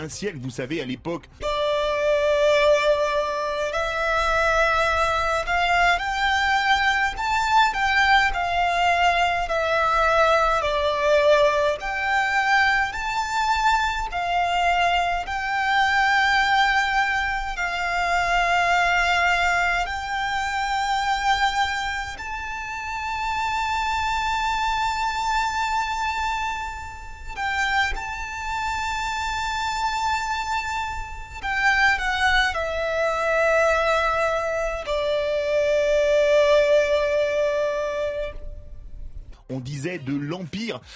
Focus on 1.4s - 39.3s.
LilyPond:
\new Staff \with { instrumentName = "violin" } { \time 4/4 \tempo 4 = 52 d''2 e''4. f''8 | g''4 a''8 g''8 f''4 e''4 | d''4 g''4 a''4 f''4 | g''2 f''2 |
g''2 a''2~ | a''2~ a''8 g''8 a''4~ | a''2 g''8 fis''8 e''4~ | e''4 d''2. | }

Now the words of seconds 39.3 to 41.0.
on disait de l'Empire.